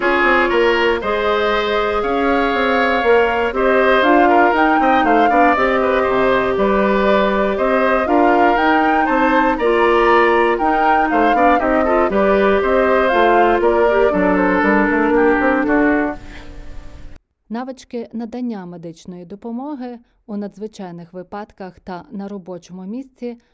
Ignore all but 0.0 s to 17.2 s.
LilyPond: <<
  \new Staff \with { instrumentName = "flute" } { \time 4/4 \tempo 4 = 119 cis''2 dis''2 | f''2. dis''4 | f''4 g''4 f''4 dis''4~ | dis''4 d''2 dis''4 |
f''4 g''4 a''4 ais''4~ | ais''4 g''4 f''4 dis''4 | d''4 dis''4 f''4 d''4~ | d''8 c''8 ais'2 a'4 | }
  \new Staff \with { instrumentName = "oboe" } { \time 4/4 gis'4 ais'4 c''2 | cis''2. c''4~ | c''8 ais'4 dis''8 c''8 d''4 b'8 | c''4 b'2 c''4 |
ais'2 c''4 d''4~ | d''4 ais'4 c''8 d''8 g'8 a'8 | b'4 c''2 ais'4 | a'2 g'4 fis'4 | }
  \new Staff \with { instrumentName = "clarinet" } { \time 4/4 f'2 gis'2~ | gis'2 ais'4 g'4 | f'4 dis'4. d'8 g'4~ | g'1 |
f'4 dis'2 f'4~ | f'4 dis'4. d'8 dis'8 f'8 | g'2 f'4. g'8 | d'1 | }
  \new Staff \with { instrumentName = "bassoon" } { \time 4/4 cis'8 c'8 ais4 gis2 | cis'4 c'4 ais4 c'4 | d'4 dis'8 c'8 a8 b8 c'4 | c4 g2 c'4 |
d'4 dis'4 c'4 ais4~ | ais4 dis'4 a8 b8 c'4 | g4 c'4 a4 ais4 | fis4 g8 a8 ais8 c'8 d'4 | }
>>